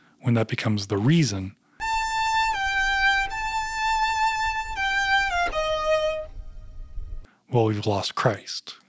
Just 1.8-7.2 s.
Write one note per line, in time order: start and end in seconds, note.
1.80 2.53 A5
2.54 3.27 G5
3.30 4.75 A5
4.75 5.30 G5
5.30 5.48 F5
5.52 6.25 D#5